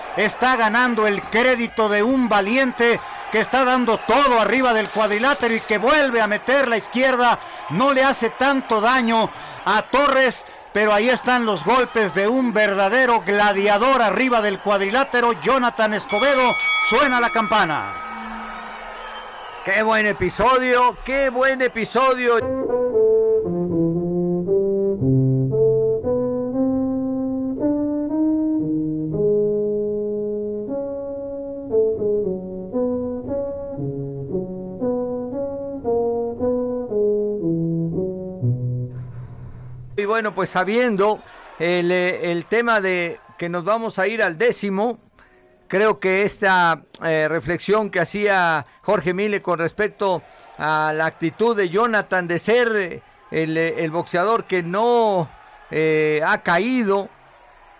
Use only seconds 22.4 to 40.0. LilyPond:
\new Staff \with { instrumentName = "tuba" } { \time 4/4 \tempo 4 = 116 c'8 b8 a4 f8 e8 f4 | g4 c4 a4 b4 | c'2 d'4 dis'4 | dis4 gis2. |
cis'2 a8 gis8 fis4 | b4 cis'4 cis4 fis4 | b4 cis'4 ais4 b4 | gis4 e4 fis4 b,4 | }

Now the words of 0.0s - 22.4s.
está ganando el crédito de un valiente que está dando todo arriba del cuadrilátero y que vuelve a meter la izquierda. No le hace tanto daño a Torres. Pero ahí están los golpes de un verdadero gladiador arriba del cuadrilátero, Jonathan Escobedo. Suena la campana. Qué buen episodio, qué buen episodio.